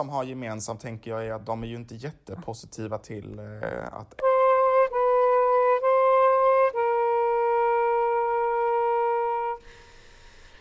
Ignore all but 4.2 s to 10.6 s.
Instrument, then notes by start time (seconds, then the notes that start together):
saxophone
4.20 C5
4.90 B4
5.80 C5
6.73 A#4